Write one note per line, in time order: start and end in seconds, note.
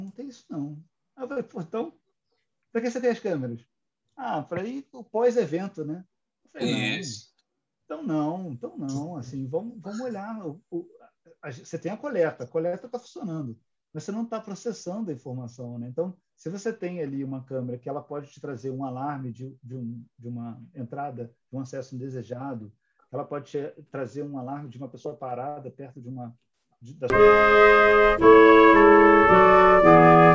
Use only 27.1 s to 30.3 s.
27.10 28.20 G#3
27.10 28.17 G#4
27.10 28.19 C5
27.10 28.18 D#5
28.17 28.72 A3
28.17 29.25 E4
28.17 29.27 C#5
28.17 28.74 C#5
28.72 29.26 G#3
28.72 29.83 A4
29.27 29.82 F#3
29.27 29.81 F#4
29.27 30.35 D5
29.81 30.35 E3
29.81 30.35 B3
29.81 30.35 G#4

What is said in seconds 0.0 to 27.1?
não tem isso não. Eu falei, pô, então, para que você tem as câmeras? Ah, para ir o pós-evento, né? Eu falei, isso. Então não, então não, assim, vamos, vamos olhar. O, o, a, você tem a coleta, a coleta está funcionando, mas você não está processando a informação, né? Então, se você tem ali uma câmera que ela pode te trazer um alarme de, de, um, de uma entrada, de um acesso indesejado, ela pode te trazer um alarme de uma pessoa parada perto de uma de, da